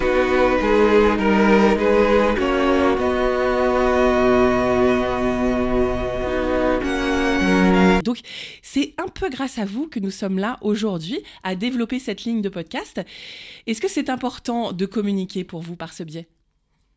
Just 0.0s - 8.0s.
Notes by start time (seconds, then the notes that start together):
0.00 B3 D#4 F#4 B4
0.61 G#3 G#4
1.18 G3 A#4
1.76 G#3 G#4 B4
2.36 A#3 C#4 F#4 C#5
2.97 B3 D#5
4.17 B2
6.21 B3 D#4
6.81 A#3 C#4 F#5
7.40 F#3 A#4
7.73 F5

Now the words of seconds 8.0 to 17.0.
Donc, c'est un peu grâce à vous que nous sommes là aujourd'hui à développer cette ligne de podcast. Est-ce que c'est important de communiquer pour vous par ce biais?